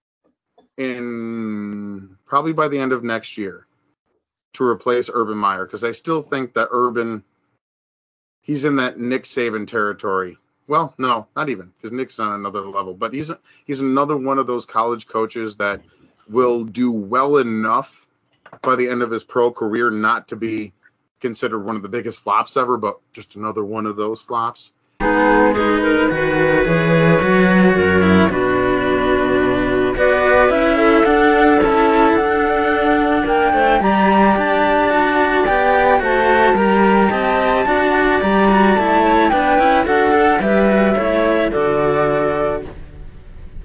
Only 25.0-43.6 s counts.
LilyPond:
<<
  \new Staff \with { instrumentName = "flute" } { \time 4/4 \tempo 4 = 109 gis'4 b'2 cis''4~ | cis''2 b'2~ | b'4 d''4 e''4 fis''4 | a''4 fis''2 g''4 |
ais''4 a''2 g''4 | a''4 ais''4 a''2 | ais''4 a''4 g''4 fis''4 | e''2 d''2 | }
  \new Staff \with { instrumentName = "clarinet" } { \time 4/4 dis'4 gis'8 ais'8 b'2~ | b'4 ais'4 fis'2~ | fis'4 b'4. a'4.~ | a'2. ais'8 c''8 |
d''1 | c''4 ais'4 dis''4 d''4~ | d''4. cis''8 b'4 a'4 | b'4 cis''4 a'2 | }
  \new Staff \with { instrumentName = "cello" } { \time 4/4 b4 dis'4 fis'4 gis'4 | fis'4. e'8 d'2~ | d'4 fis'4 e'4 d'4 | e'4 d'2. |
g'2 fis'4 g'4 | fis'4 g'2 fis'4 | g'8 fis'8 e'4 d'8 e'8 fis'8 a'8 | g'8 fis'8 e'4 fis'2 | }
  \new Staff \with { instrumentName = "cello" } { \time 4/4 gis2 dis4 e4 | fis4 fis,4 b,2~ | b,4 b4 cis'4 d'4 | cis'4 d'2 ais8 a8 |
g4 d'2 b4 | a4 g4 c'4 d'4 | g4 a4 b8 cis'8 d'4 | g4 a4 d2 | }
>>